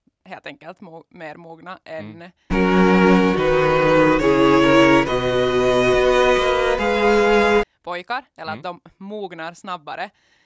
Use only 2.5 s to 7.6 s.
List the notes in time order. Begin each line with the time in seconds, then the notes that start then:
2.50 F#3 C#4 F#4 A#4
3.35 D#3 D#4 B4
4.19 C#3 E4 G#4 C#5
4.62 A#4
5.05 B2 F#4 B4 D#5
5.93 B3
6.37 A#3
6.77 G#3 G#4 F5